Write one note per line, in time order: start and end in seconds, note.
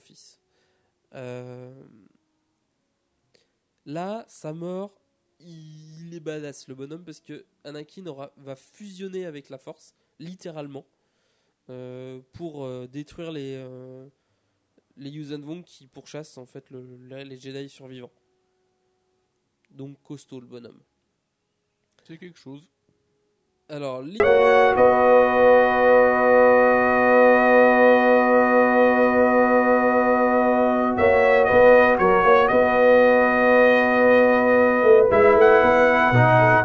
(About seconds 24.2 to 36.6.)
24.20 24.75 A#3
24.20 35.10 F#4
24.20 24.72 C#5
24.20 24.75 F#5
24.76 30.97 B3
24.76 30.97 B4
24.76 30.97 D#5
30.97 31.49 A#3
30.97 31.47 C#5
30.97 31.44 E5
31.44 31.99 B4
31.44 31.96 D#5
31.51 31.99 B3
31.98 32.24 F#3
31.98 32.24 A#4
31.98 32.47 C#5
32.24 32.49 A#3
32.24 32.50 C#5
32.47 34.83 B3
32.47 36.38 B4
32.47 35.06 D#5
34.83 35.09 A3
35.10 35.35 G#3
35.10 36.14 E4
35.10 35.37 E5
35.35 35.60 A3
35.35 36.65 F#5
35.62 36.11 B3
36.11 36.63 B2
36.11 36.65 D#4
36.38 36.63 A4